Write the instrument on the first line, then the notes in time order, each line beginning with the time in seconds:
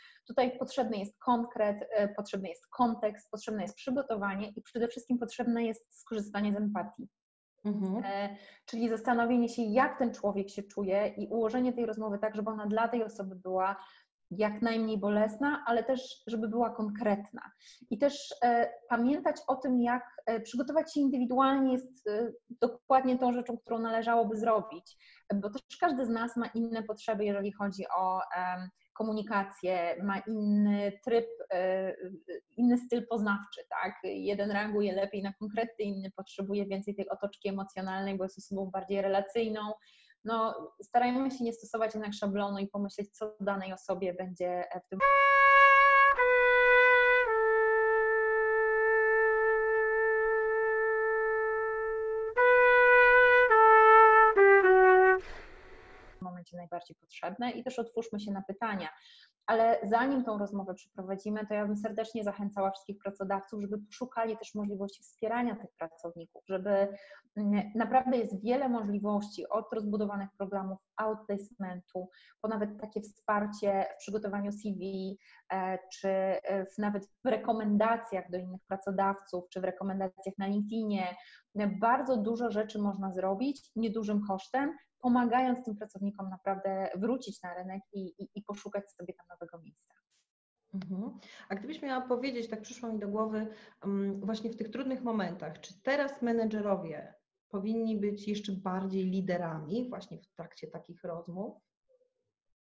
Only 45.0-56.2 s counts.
trumpet
45.00 C#5
46.17 B4
47.26 A4
52.36 B4
53.49 A4
54.36 G4
54.63 F#4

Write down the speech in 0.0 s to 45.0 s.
Tutaj potrzebny jest konkret, e, potrzebny jest kontekst, potrzebne jest przygotowanie i przede wszystkim potrzebne jest skorzystanie z empatii. Mhm. E, czyli zastanowienie się, jak ten człowiek się czuje i ułożenie tej rozmowy tak, żeby ona dla tej osoby była jak najmniej bolesna, ale też, żeby była konkretna. I też e, pamiętać o tym, jak e, przygotować się indywidualnie jest e, dokładnie tą rzeczą, którą należałoby zrobić, bo też każdy z nas ma inne potrzeby, jeżeli chodzi o komunikację, ma inny tryb, e, inny styl poznawczy, tak? Jeden reaguje lepiej na konkrety, inny potrzebuje więcej tej otoczki emocjonalnej, bo jest osobą bardziej relacyjną. No, starajmy się nie stosować jednak szablonu i pomyśleć, co danej osobie będzie w tym